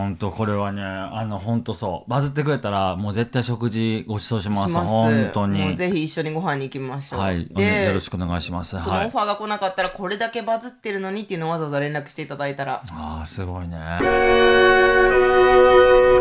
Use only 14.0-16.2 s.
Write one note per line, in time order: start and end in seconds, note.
14.00 15.12 A#3
14.00 16.21 F#4
14.00 15.12 C#5
14.00 15.09 F#5
15.09 16.21 B3
15.09 16.21 B4
15.09 16.20 D#5